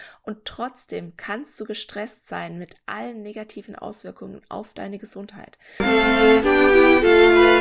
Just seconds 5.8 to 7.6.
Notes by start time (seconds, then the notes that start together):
5.80 A3 C4 A4 F5
6.42 B3 D4 G4 G5
6.73 E4
7.00 A3 F4 A4 F5
7.35 B4